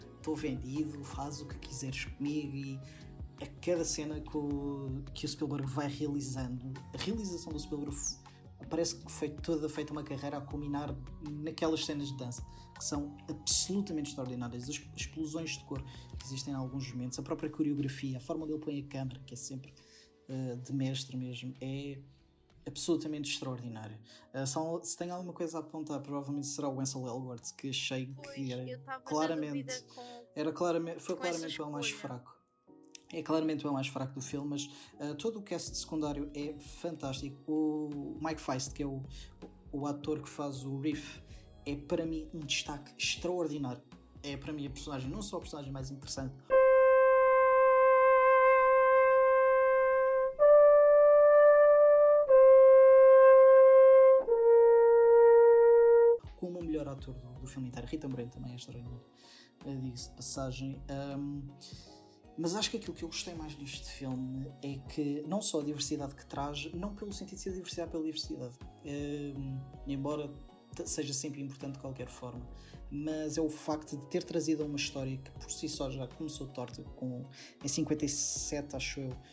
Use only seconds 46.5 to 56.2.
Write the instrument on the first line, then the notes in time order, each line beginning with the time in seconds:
horn
46.50 C5
50.38 D5
52.28 C5
54.27 A#4